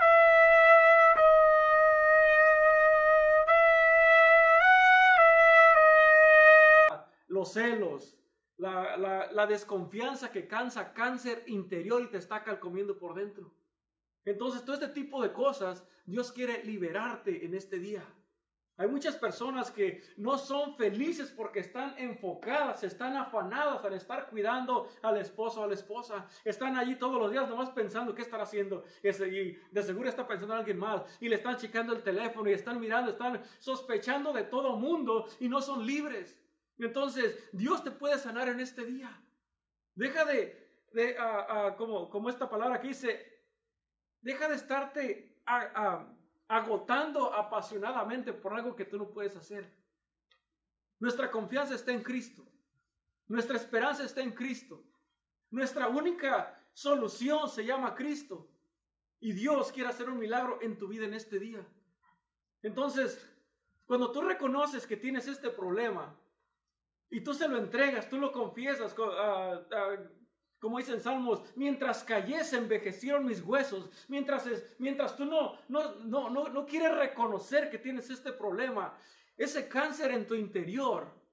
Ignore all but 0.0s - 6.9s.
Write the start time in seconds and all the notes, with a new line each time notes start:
0.00 E5
1.16 D#5
3.47 E5
4.60 F#5
5.18 E5
5.75 D#5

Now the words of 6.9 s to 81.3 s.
los celos, la, desconfianza que cansa cáncer interior y te está calcomiendo por dentro. Entonces, todo este tipo de cosas, Dios quiere liberarte en este día. Hay muchas personas que no son felices porque están enfocadas, están afanadas al estar cuidando al esposo o a la esposa. Están allí todos los días nomás pensando qué estar haciendo. Y de seguro está pensando en alguien más. Y le están checando el teléfono y están mirando, están sospechando de todo mundo y no son libres. Entonces, Dios te puede sanar en este día. Deja de, de como, como esta palabra que dice, deja de estarte agotando apasionadamente por algo que tú no puedes hacer. Nuestra confianza está en Cristo. Nuestra esperanza está en Cristo. Nuestra única solución se llama Cristo. Y Dios quiere hacer un milagro en tu vida en este día. Entonces, cuando tú reconoces que tienes este problema y tú se lo entregas, tú lo confiesas, ah, ah, como dicen Salmos, mientras cayese envejecieron mis huesos, mientras, mientras tú no, no, no, no, no quieres reconocer que tienes este problema, ese cáncer en tu interior